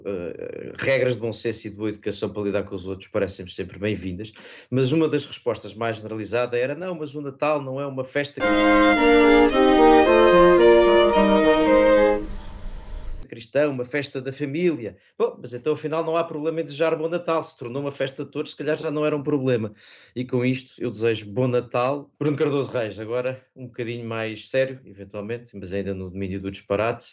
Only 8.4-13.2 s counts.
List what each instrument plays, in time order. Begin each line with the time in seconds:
8.40 bassoon G#3, viola D#4, flute C5, violin F5
8.95 bassoon A#3, viola D4, flute A#4
9.22 flute G#4
9.49 bassoon C4, viola D#4, flute G4, violin D#5
9.76 bassoon A#3
10.05 bassoon A3, viola F4, flute C5
10.31 bassoon F3
10.56 bassoon A#3, flute A#4, violin D5
10.85 bassoon G#3
11.12 bassoon G3, viola D#4, violin D#5
11.41 bassoon D#3
11.65 bassoon G#3, violin C5
11.93 flute G#4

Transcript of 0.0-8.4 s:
Uh, regras de bom senso e de boa educação para lidar com os outros parecem-me sempre bem-vindas, mas uma das respostas mais generalizada era: não, mas o Natal não é uma festa